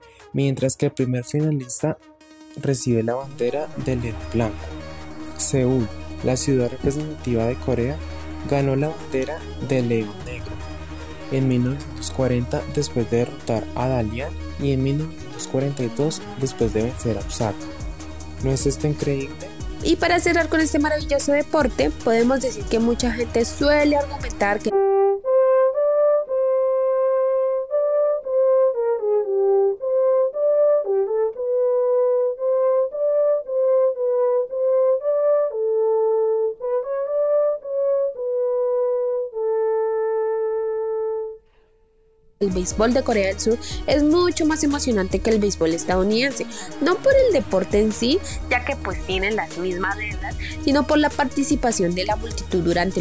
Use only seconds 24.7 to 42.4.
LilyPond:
\new Staff \with { instrumentName = "horn" } { \time 4/4 \tempo 4 = 115 g'4 c''4 d''4 c''4~ | c''4.~ c''16 d''4 c''4 ais'16~ | ais'16 gis'8 g'4 c''4 d''4 g'16~ | g'16 a'8 b'2 c''4 d''16~ |
d''8. c''4 b'4 c''4 d''16~ | d''8. a'2 b'8 cis''8 d''16~ | d''8. cis''4 b'2~ b'16 | a'1 | }